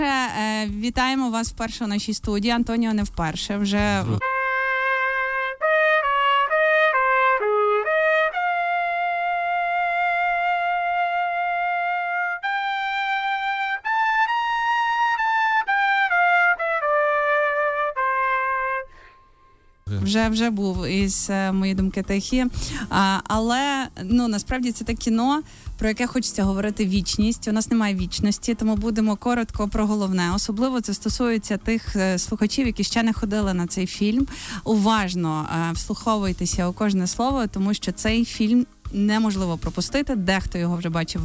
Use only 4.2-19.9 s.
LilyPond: \new Staff \with { instrumentName = "trumpet" } { \time 4/4 \tempo 4 = 131 c''2. dis''4 | cis''4 dis''4 c''4 gis'4 | dis''4 f''2.~ | f''1~ |
f''2 g''2~ | g''4 a''4 ais''2 | a''4 g''4 f''4 e''8 d''8~ | d''2 c''2 | }